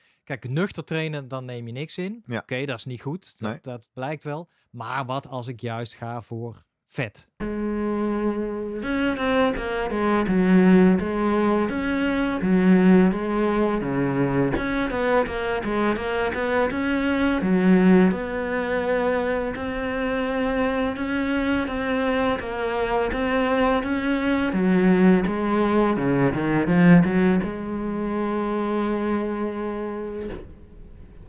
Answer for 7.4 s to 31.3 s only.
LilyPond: \new Staff \with { instrumentName = "cello" } { \time 4/4 \tempo 4 = 84 gis2 cis'8 c'8 ais8 gis8 | fis4 gis4 cis'4 fis4 | gis4 cis4 cis'8 b8 ais8 gis8 | ais8 b8 cis'4 fis4 b4~ |
b4 c'2 cis'4 | c'4 ais4 c'4 cis'4 | fis4 gis4 cis8 dis8 f8 fis8 | gis1 | }